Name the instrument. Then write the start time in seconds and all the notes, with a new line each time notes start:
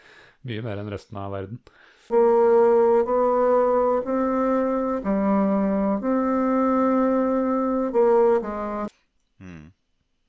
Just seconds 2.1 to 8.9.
bassoon
2.10 A#3
3.05 B3
4.04 C4
5.03 G3
6.00 C4
7.92 A#3
8.41 G#3